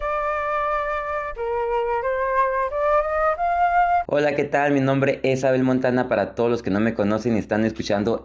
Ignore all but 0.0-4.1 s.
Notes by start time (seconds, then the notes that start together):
0.00 D5
1.36 A#4
2.02 C5
2.70 D5
3.01 D#5
3.36 F5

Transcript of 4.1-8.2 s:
Hola, ¿qué tal? Mi nombre es Abel Montana para todos los que no me conocen y están escuchando